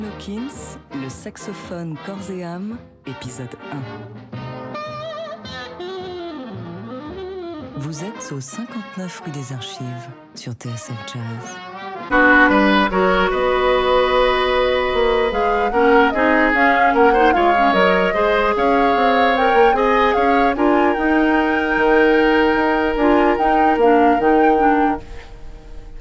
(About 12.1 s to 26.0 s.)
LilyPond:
<<
  \new Staff \with { instrumentName = "flute" } { \time 4/4 \tempo 4 = 149 b'2 cis''4 dis''4~ | dis''1 | f''4 fis''4 dis''4 f''4 | fis''4 f''4 dis''2 |
f''2 g''4 gis''4 | f''4 gis''4 g''2~ | g''2. gis''4 | g''4 f''4 g''2 | }
  \new Staff \with { instrumentName = "oboe" } { \time 4/4 fis'4 b'4 ais'4 b'4~ | b'1~ | b'4 ais'4 gis'2 | ais'8 c''8 cis''2 c''4 |
cis''2. dis''4 | cis''4 ais'2.~ | ais'1~ | ais'1 | }
  \new Staff \with { instrumentName = "clarinet" } { \time 4/4 d'2 fis'2~ | fis'1 | gis'4 cis'4 dis'4 cis'4~ | cis'8 dis'8 f'8 cis'8 ais'4 gis'4~ |
gis'2 ais'4 gis'4~ | gis'4 f'4 dis'2~ | dis'2. f'4 | dis'4 d'4 dis'4 d'4 | }
  \new Staff \with { instrumentName = "bassoon" } { \time 4/4 b4 g4 fis4 b4~ | b2. ais4 | gis4 ais4 c'4 cis'4 | ais4 gis4 fis4 gis4 |
cis'4 c'4. ais8 c'4 | cis'4 d'4 dis'2 | dis2 dis'4 d'4 | dis'4 ais4 dis2 | }
>>